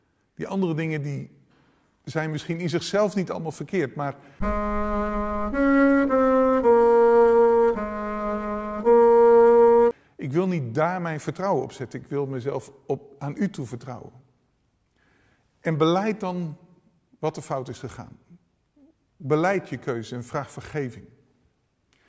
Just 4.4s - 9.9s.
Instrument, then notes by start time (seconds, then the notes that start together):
bassoon
4.42 G#3
5.51 C#4
6.08 C4
6.62 A#3
7.74 G#3
8.83 A#3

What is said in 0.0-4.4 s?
Die andere dingen die zijn misschien in zichzelf niet allemaal verkeerd. Maar